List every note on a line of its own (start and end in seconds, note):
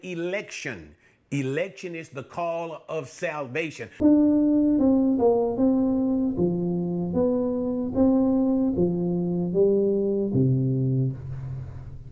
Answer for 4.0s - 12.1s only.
4.00 4.78 D4
4.78 5.18 C4
5.18 5.57 A#3
5.57 6.36 C4
6.37 7.13 F3
7.13 7.92 B3
7.94 8.73 C4
8.76 9.53 F3
9.53 10.32 G3
10.33 11.12 C3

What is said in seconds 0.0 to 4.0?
election election is the call of salvation.